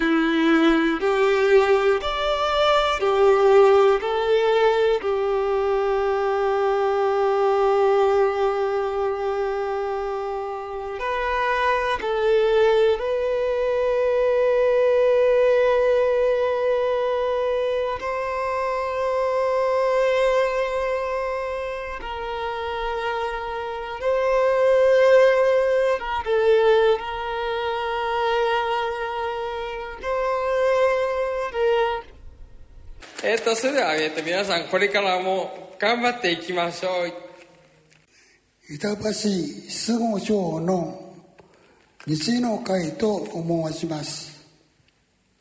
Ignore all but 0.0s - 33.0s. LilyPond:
\new Staff \with { instrumentName = "violin" } { \time 4/4 \tempo 4 = 60 e'4 g'4 d''4 g'4 | a'4 g'2.~ | g'2. b'4 | a'4 b'2.~ |
b'2 c''2~ | c''2 ais'2 | c''2 ais'16 a'8. ais'4~ | ais'2 c''4. ais'8 | }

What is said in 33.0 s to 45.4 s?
えっと、それでは、えっと、皆さんこれからも頑張っていきましょう。板橋失語症の日の会と申します。